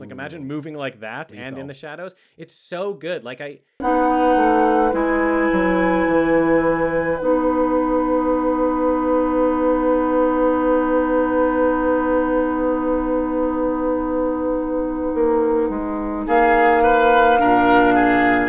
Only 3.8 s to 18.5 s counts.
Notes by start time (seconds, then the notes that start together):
3.80 B3 D#4 B4 F#5
4.35 A3
4.91 G#3 E4 G#5
5.52 F#3
6.06 E3
7.18 B3 D#4 F#5
15.14 A#3
15.69 G#3
16.26 A#3 G#4 F5
16.83 B4
17.38 A#2 D4 A#4
17.94 G#4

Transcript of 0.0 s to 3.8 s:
Like imagine moving like that and in the shadows. It's so good. Like I